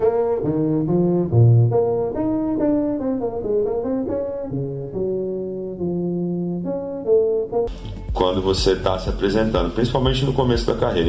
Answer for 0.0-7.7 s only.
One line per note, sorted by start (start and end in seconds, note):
0.00 0.42 A#3
0.43 0.86 D#3
0.87 1.30 F3
1.31 1.70 A#2
1.70 2.13 A#3
2.14 2.57 D#4
2.59 2.99 D4
2.99 3.20 C4
3.20 3.41 A#3
3.43 3.64 G#3
3.65 3.83 A#3
3.83 4.05 C4
4.08 4.50 C#4
4.50 4.92 C#3
4.93 5.79 F#3
5.79 6.64 F3
6.64 7.05 C#4
7.05 7.48 A3
7.52 7.68 A#3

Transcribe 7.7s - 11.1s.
quando você está se apresentando, principalmente no começo da carreira.